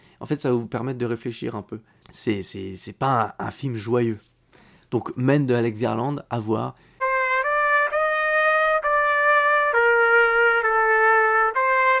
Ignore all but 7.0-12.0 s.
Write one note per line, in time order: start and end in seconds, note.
7.00 7.43 C5
7.43 7.88 D5
7.91 8.82 D#5
8.83 9.73 D5
9.73 10.62 A#4
10.62 11.53 A4
11.55 12.00 C5